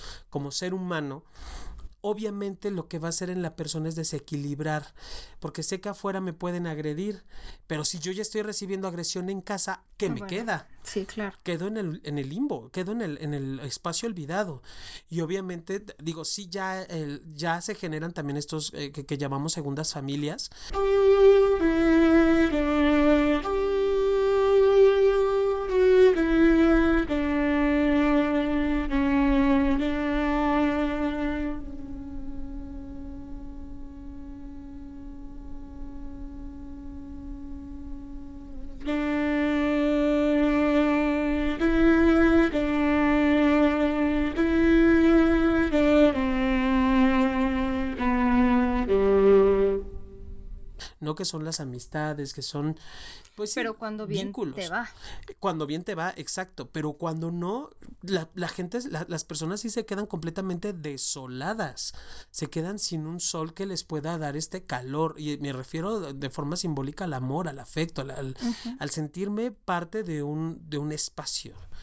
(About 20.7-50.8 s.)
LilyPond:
\new Staff \with { instrumentName = "viola" } { \time 4/4 \tempo 4 = 66 g'4 e'4 d'4 g'4~ | g'4. fis'8 e'4 d'4~ | d'4 cis'4 d'2 | cis'1~ |
cis'1 | d'2. e'4 | d'2 e'4. d'8 | c'2 b4 g4 | }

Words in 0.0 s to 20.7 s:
como ser humano, obviamente lo que va a hacer en la persona es desequilibrar, porque sé que afuera me pueden agredir, pero si yo ya estoy recibiendo agresión en casa, ¿qué me queda? Sí, claro. Quedo en el, en el limbo, quedo en el, en el espacio olvidado. Y obviamente, digo, sí, ya, el, ya se generan también estos eh, que, que, llamamos segundas familias,